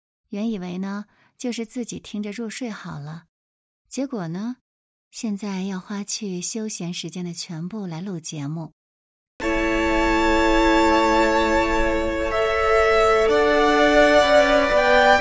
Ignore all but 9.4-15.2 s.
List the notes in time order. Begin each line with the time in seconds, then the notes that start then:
9.40 A3 E4 C#5 A5
12.30 A4 E5
13.28 D4 D5 F#5
14.22 C#4 B4
14.72 B3 G5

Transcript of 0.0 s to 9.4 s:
原以为呢就是自己听着入睡好了，结果呢，现在要花去休闲时间的全部来录节目。